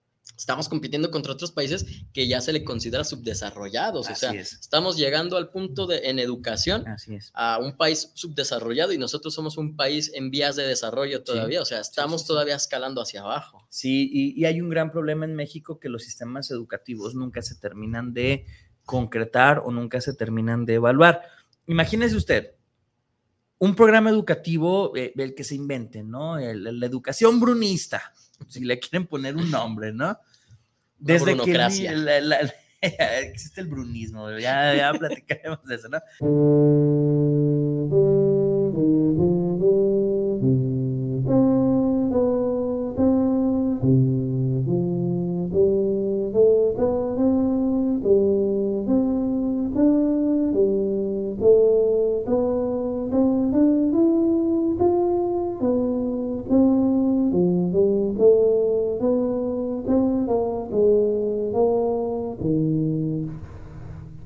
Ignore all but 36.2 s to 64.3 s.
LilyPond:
\new Staff \with { instrumentName = "tuba" } { \time 4/4 \tempo 4 = 71 d2 g4 dis8 f8 | g4 c4 c'4 b4 | c'4 c4 f4 g4 | a8 b8 c'4 g4 c'4 |
d'4 g4 a4 b4 | c'8 d'8 e'4 f'4 b4 | c'4 f8 g8 a4 b4 | c'8 ais8 gis4 ais4 dis4 | }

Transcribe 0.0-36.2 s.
estamos compitiendo contra otros países que ya se le considera subdesarrollados. o Así sea, es. estamos llegando al punto de, en educación Así es. a un país subdesarrollado y nosotros somos un país en vías de desarrollo todavía. O sea, estamos todavía escalando hacia abajo. Sí, y, y hay un gran problema en México que los sistemas educativos nunca se terminan de concretar o nunca se terminan de evaluar. imagínese usted, un programa educativo, eh, el que se invente, ¿no? El- la educación brunista, si le quieren poner un nombre, ¿no? Desde que brunocracia. la- la- existe el brunismo, ya, ya platicaremos de eso, ¿no?